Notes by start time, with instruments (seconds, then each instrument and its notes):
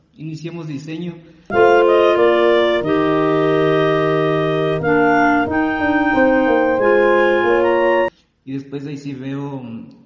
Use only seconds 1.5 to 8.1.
1.50 tuba A3, clarinet F4 F5, horn C5
1.86 clarinet D#5
2.15 tuba A#3, horn A#4, clarinet D5
2.81 tuba D#3, clarinet G4 D#5
4.80 tuba A#3, clarinet D4 F5
5.46 tuba D#4, clarinet D#4 G5
5.80 tuba D4
6.12 tuba C4, horn C5
6.47 tuba A#3
6.78 tuba G#3, clarinet F4 G#5
7.42 tuba A#3, horn C#5
7.62 clarinet A#5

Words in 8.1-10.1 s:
y después de ahí sí veo